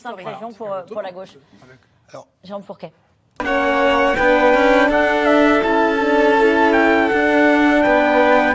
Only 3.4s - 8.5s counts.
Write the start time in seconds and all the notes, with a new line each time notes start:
3.40 A#3 C#4 C#5 F#5
4.15 B3 D4 B4 G5
4.53 C#4
4.88 D4 A4 F#5
5.25 E5
5.60 C#4 E4 A5
6.00 D4
6.39 E4
6.72 G5
7.09 D4 F#5
7.81 B3 B4 G5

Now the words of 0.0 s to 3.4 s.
historique. régions pour, euh, pour la gauche. Alors, Jérôme Fourquet.